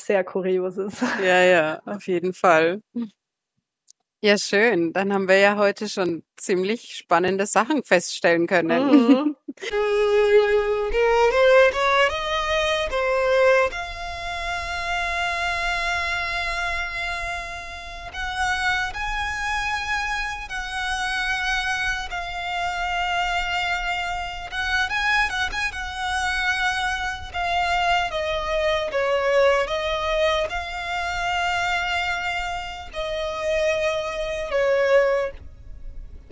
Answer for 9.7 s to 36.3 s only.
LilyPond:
\new Staff \with { instrumentName = "violin" } { \time 4/4 \tempo 4 = 75 gis'4. ais'8 c''8 cis''8 dis''4 | c''4 f''2.~ | f''2~ f''8 fis''4 gis''8~ | gis''4. fis''2 f''8~ |
f''2~ f''8 fis''8 gis''8 fis''16 gis''16 | fis''2 f''4 dis''4 | cis''4 dis''4 f''2~ | f''4 dis''2 cis''4 | }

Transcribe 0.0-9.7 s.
sehr Kurioses. Ja, ja, auf jeden Fall. Ja, schön. Dann haben wir ja heute schon ziemlich spannende Sachen feststellen können. Mhm.